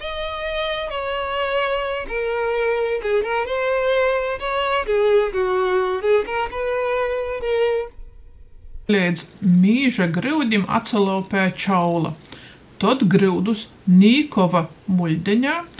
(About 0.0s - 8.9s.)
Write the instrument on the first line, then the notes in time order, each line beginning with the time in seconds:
violin
0.00 D#5
0.89 C#5
2.08 A#4
3.02 G#4
3.23 A#4
3.45 C5
4.39 C#5
4.86 G#4
5.32 F#4
6.01 G#4
6.26 A#4
6.51 B4
7.40 A#4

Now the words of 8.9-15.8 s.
līdz mīža grūdim atsalopēja čaula. Tad grūdus nīkova muļdeņā,